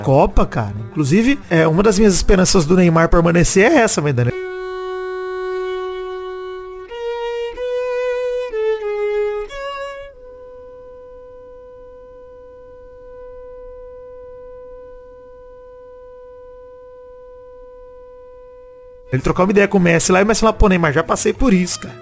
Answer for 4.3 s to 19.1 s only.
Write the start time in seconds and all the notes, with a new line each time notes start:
4.30 F#4
6.88 A#4
7.56 B4
8.50 A4
8.81 G#4
9.49 C#5
10.12 B4